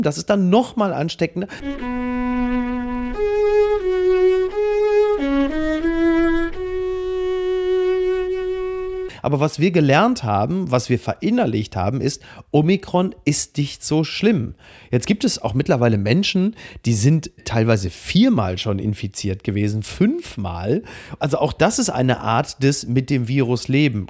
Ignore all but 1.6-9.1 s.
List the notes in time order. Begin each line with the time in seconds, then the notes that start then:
1.60 C#4
1.79 B3
3.14 G#4
3.79 F#4
4.51 G#4
5.18 C#4
5.49 D#4
5.81 E4
6.54 F#4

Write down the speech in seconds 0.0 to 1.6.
Das ist dann nochmal ansteckender.